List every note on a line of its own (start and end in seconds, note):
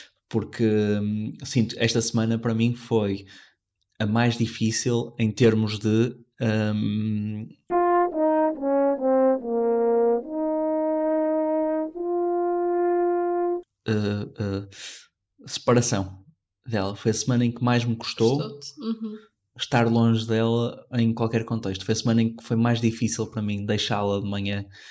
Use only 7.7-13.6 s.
7.70 8.11 F4
8.12 8.54 D#4
8.55 8.97 C#4
8.97 9.39 C4
9.41 10.22 A#3
10.22 11.91 D#4
11.94 13.63 F4